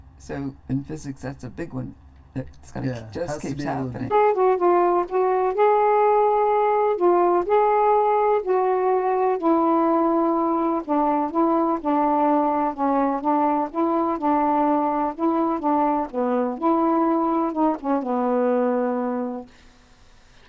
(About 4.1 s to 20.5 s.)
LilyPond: \new Staff \with { instrumentName = "saxophone" } { \time 4/4 \tempo 4 = 125 gis'8 fis'8 f'4 fis'4 gis'4~ | gis'2 f'4 gis'4~ | gis'4 fis'2 e'4~ | e'2 d'4 e'4 |
d'2 cis'4 d'4 | e'4 d'2 e'4 | d'4 b4 e'2 | dis'8 cis'8 b2. | }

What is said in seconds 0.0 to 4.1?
So in physics, that's a big one. It's gonna yeah. just keeps to happening.